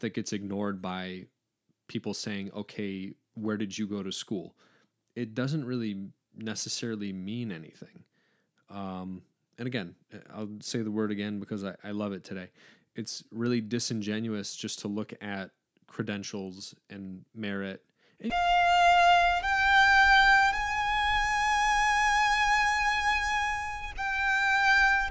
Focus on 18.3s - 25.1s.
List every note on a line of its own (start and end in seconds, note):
18.30 19.42 F5
19.42 20.52 G5
20.52 23.92 G#5
23.97 25.10 G5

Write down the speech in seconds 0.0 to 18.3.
that gets ignored by people saying, okay, where did you go to school? It doesn't really necessarily mean anything. Um, and again, I'll say the word again because I, I love it today. It's really disingenuous just to look at credentials and merit. And,